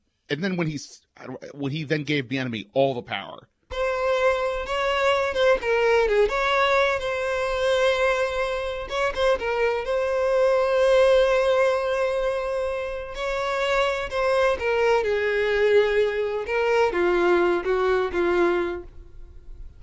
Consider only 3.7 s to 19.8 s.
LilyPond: \new Staff \with { instrumentName = "violin" } { \time 4/4 \tempo 4 = 127 c''2 cis''4. c''8 | ais'4 gis'8 cis''4. c''4~ | c''2. cis''8 c''8 | ais'4 c''2.~ |
c''1 | cis''2 c''4 ais'4 | gis'2. ais'4 | f'4. fis'4 f'4. | }